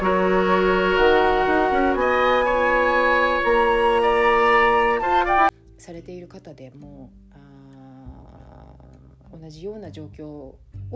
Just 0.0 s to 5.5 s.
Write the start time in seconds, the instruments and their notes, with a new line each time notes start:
0.00 bassoon F#3, clarinet F#4, oboe A#4, flute C#5
0.96 bassoon D#3, flute F#5
1.46 bassoon D#4
1.71 bassoon C#4
1.94 bassoon B3, oboe D#5, flute G#5
2.45 clarinet F4, oboe C#5
3.44 bassoon A#3, flute A#5
4.02 oboe D5
4.99 bassoon F4, oboe C5, flute A5
5.25 oboe D5, flute G5
5.37 bassoon E4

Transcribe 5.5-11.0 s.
されている方でもあ同じような状況を